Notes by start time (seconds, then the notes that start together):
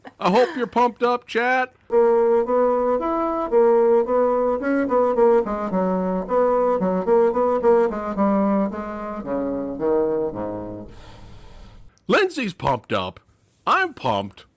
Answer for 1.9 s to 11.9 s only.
1.90 A#3
2.45 B3
2.99 E4
3.50 A#3
4.05 B3
4.60 C#4
4.88 B3
5.15 A#3
5.45 G#3
5.71 F#3
6.27 B3
6.79 F#3
7.05 A#3
7.32 B3
7.61 A#3
7.90 G#3
8.15 G3
8.70 G#3
9.23 C#3
9.78 D#3
10.32 G#2